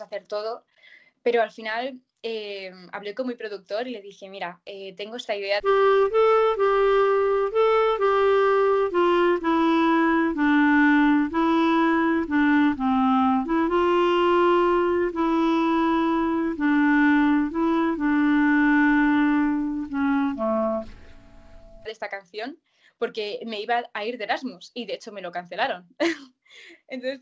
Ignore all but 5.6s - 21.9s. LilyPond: \new Staff \with { instrumentName = "clarinet" } { \time 4/4 \tempo 4 = 126 g'4 a'4 g'2 | a'4 g'2 f'4 | e'2 d'2 | e'2 d'4 c'4~ |
c'8 e'8 f'2. | e'2. d'4~ | d'4 e'4 d'2~ | d'2 cis'4 a4 | }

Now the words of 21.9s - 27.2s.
de esta canción porque me iba a ir de Erasmus y de hecho me lo cancelaron. Entonces,